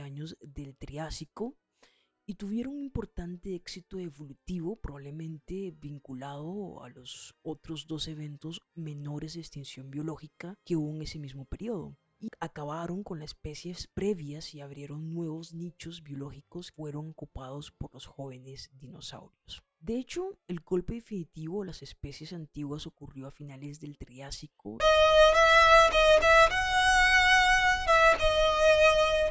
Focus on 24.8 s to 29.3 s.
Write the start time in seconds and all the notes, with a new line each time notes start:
24.80 D#5
25.34 E5
25.91 D#5
26.21 E5
26.50 F#5
27.86 E5
28.19 D#5